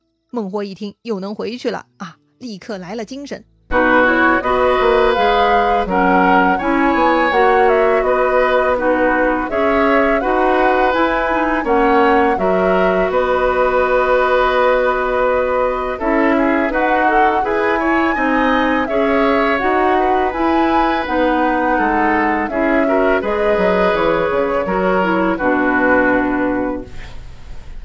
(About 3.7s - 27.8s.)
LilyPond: <<
  \new Staff \with { instrumentName = "flute" } { \time 4/4 \tempo 4 = 83 b'8 cis''8 dis''4 f''4 fis''4 | gis''4 fis''8 e''8 dis''4 b'4 | e''4 fis''4 gis''4 fis''4 | e''4 dis''2.~ |
dis''4 e''4 fis''4 gis''4~ | gis''4 e''4 fis''4 gis''4 | fis''2 e''4 dis''4 | cis''2 b'2 | }
  \new Staff \with { instrumentName = "oboe" } { \time 4/4 fis'4 b'2 ais'4 | cis''2 b'4 fis'4 | cis''4 b'2 cis''4 | ais'4 b'2.~ |
b'4 a'8 gis'8 fis'4 b'8 cis''8 | dis''4 cis''4. b'4.~ | b'4 a'4 gis'8 ais'8 b'4~ | b'4 ais'4 fis'2 | }
  \new Staff \with { instrumentName = "clarinet" } { \time 4/4 dis'8 e'8 fis'4 gis'4 cis'4 | e'4 fis'2 dis'4 | gis'4 fis'4 e'8 dis'8 cis'4 | fis'1~ |
fis'4 e'4 b'8 a'8 gis'8 e'8 | dis'4 gis'4 fis'4 e'4 | dis'2 e'8 fis'8 gis'4~ | gis'4 fis'8 e'8 d'2 | }
  \new Staff \with { instrumentName = "bassoon" } { \time 4/4 b,4 b8 ais8 gis4 fis4 | cis'8 b8 ais4 b2 | cis'4 dis'4 e'4 ais4 | fis4 b2.~ |
b4 cis'4 dis'4 e'4 | c'4 cis'4 dis'4 e'4 | b4 gis4 cis'4 gis8 fis8 | e8 cis8 fis4 b,2 | }
>>